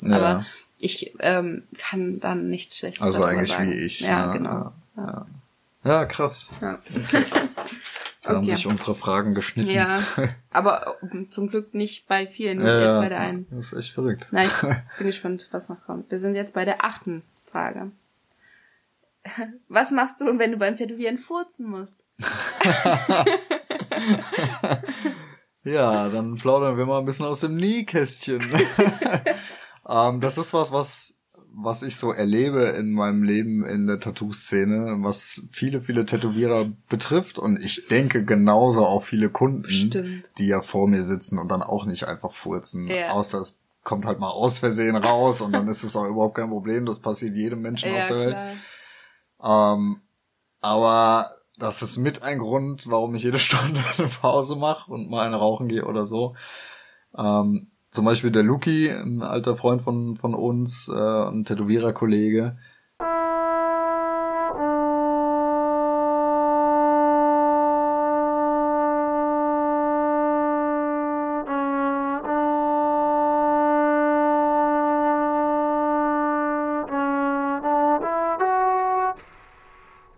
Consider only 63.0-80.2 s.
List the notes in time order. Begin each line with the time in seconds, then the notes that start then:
63.00 E4
64.56 D4
71.46 C#4
72.26 D4
76.87 C#4
77.62 D4
78.02 E4
78.39 F#4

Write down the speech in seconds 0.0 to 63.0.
Ja. Aber ich ähm, kann dann nichts Schlechtes Also eigentlich sagen. wie ich. Ja, ja genau. Ja, ja. krass. Ja. Okay. Dann haben sich unsere Fragen geschnitten. Ja, aber zum Glück nicht bei vielen, ja, jetzt bei der einen. Das ist echt verrückt. Nein, ich bin gespannt, was noch kommt. Wir sind jetzt bei der achten Frage. Was machst du, wenn du beim Tätowieren furzen musst? ja, dann plaudern wir mal ein bisschen aus dem Nähkästchen. Ähm, das ist was, was was ich so erlebe in meinem Leben in der Tattoo-Szene, was viele, viele Tätowierer betrifft und ich denke genauso auch viele Kunden, Stimmt. die ja vor mir sitzen und dann auch nicht einfach furzen, Ja. außer es kommt halt mal aus Versehen raus und dann ist es auch überhaupt kein Problem, das passiert jedem Menschen Ja, auf der Welt. Ähm, aber das ist mit ein Grund, warum ich jede Stunde eine Pause mache und mal eine rauchen gehe oder so. Ähm, zum Beispiel der Luki, ein alter Freund von, von uns, äh, ein Tätowiererkollege.